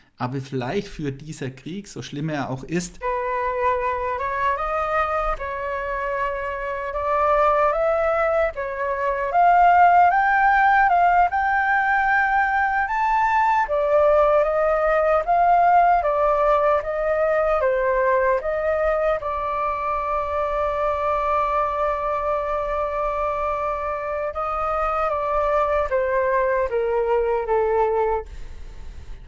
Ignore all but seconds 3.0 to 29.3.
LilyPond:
\new Staff \with { instrumentName = "flute" } { \time 4/4 \tempo 4 = 76 b'4. cis''8 dis''4 cis''4~ | cis''4 d''4 e''4 cis''4 | f''4 g''4 f''8 g''4.~ | g''8 a''4 d''4 dis''4 f''8~ |
f''8 d''4 dis''4 c''4 dis''8~ | dis''8 d''2.~ d''8~ | d''2. dis''4 | d''4 c''4 ais'4 a'4 | }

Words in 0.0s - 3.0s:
aber vielleicht führt dieser Krieg, so schlimm er auch ist,